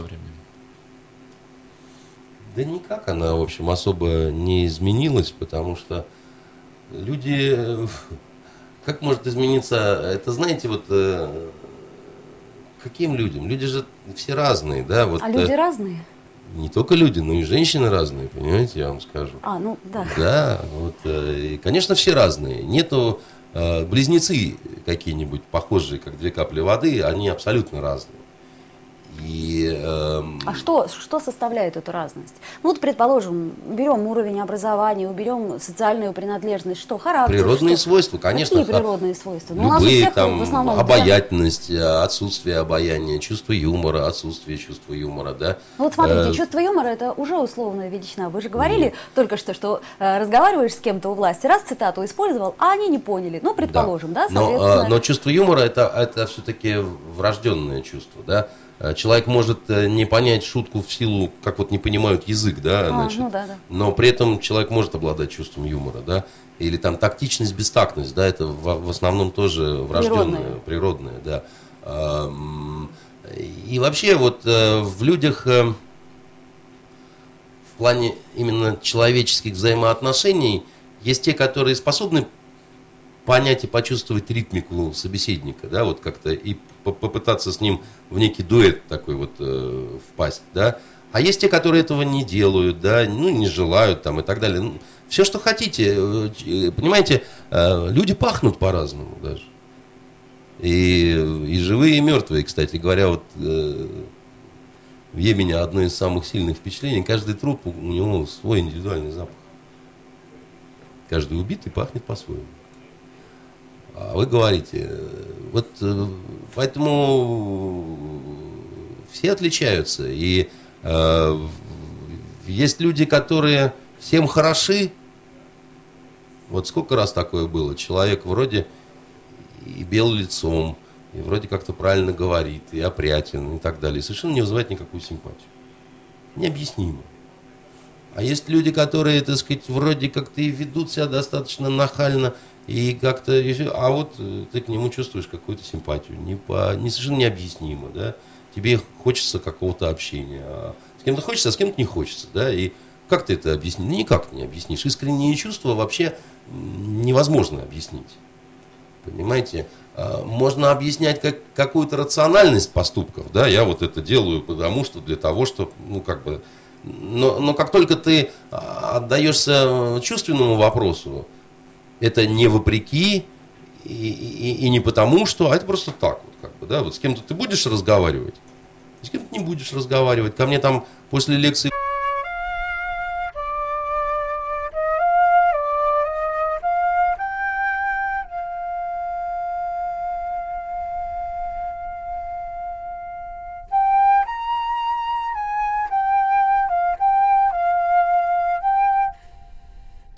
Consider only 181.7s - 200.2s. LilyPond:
\new Staff \with { instrumentName = "flute" } { \time 4/4 \tempo 4 = 110 cis''4 f''2 d''4~ | d''4. dis''8 f''4 d''4 | dis''4 f''4 g''2 | f''1~ |
f''1~ | f''2 g''4 ais''4~ | ais''4 gis''4 g''4. f''8 | g''4 f''2 g''4 | }